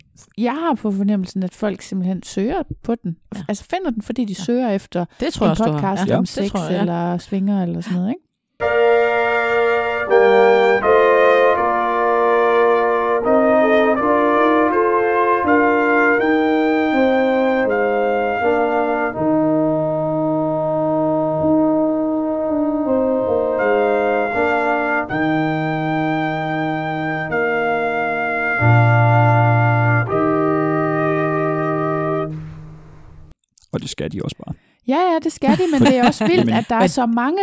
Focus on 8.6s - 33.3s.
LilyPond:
<<
  \new Staff \with { instrumentName = "trumpet" } { \time 4/4 \tempo 4 = 81 f''2 g''4 dis''4 | d''2~ d''16 dis''4 d''8.~ | d''16 c''4 f''4 g''4.~ g''16~ | g''16 f''2 g''4.~ g''16~ |
g''1~ | g''16 f''2 g''4.~ g''16~ | g''4~ g''16 f''2~ f''8.~ | f''4 dis''2. | }
  \new Staff \with { instrumentName = "horn" } { \time 4/4 d''2. c''4 | ais'2~ ais'8. a'8 ais'8.~ | ais'16 a'4 ais'2 c''8.~ | c''4~ c''16 ais'2~ ais'8.~ |
ais'2.~ ais'16 c''8.~ | c''4~ c''16 ais'2~ ais'8.~ | ais'1~ | ais'1 | }
  \new Staff \with { instrumentName = "trombone" } { \time 4/4 ais'2 ais4 f'4~ | f'2~ f'16 dis'4 f'8.~ | f'2~ f'16 dis'4.~ dis'16~ | dis'4~ dis'16 d'4 dis'4.~ dis'16~ |
dis'1~ | dis'4~ dis'16 d'4 dis'4.~ dis'16~ | dis'2. d'4~ | d'4 g'2. | }
  \new Staff \with { instrumentName = "tuba" } { \time 4/4 ais2 g4 a4 | ais2~ ais16 c'4 d'8 dis'16~ | dis'16 f'4 d'4 dis'4 c'8.~ | c'16 gis4 ais4 dis4.~ dis16~ |
dis4~ dis16 dis'4. d'8 c'8 ais16~ | ais16 gis4 ais4 dis4.~ dis16~ | dis4~ dis16 ais4.~ ais16 ais,4~ | ais,4 dis2. | }
>>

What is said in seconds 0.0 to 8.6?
jeg har på fornemmelsen, at folk simpelthen søger på den. Ja. Ja. Altså finder den, fordi de ja. søger efter Det tror jeg en har. podcast Ja, om det sex tror jeg, ja. eller svinger eller sådan noget, ikke?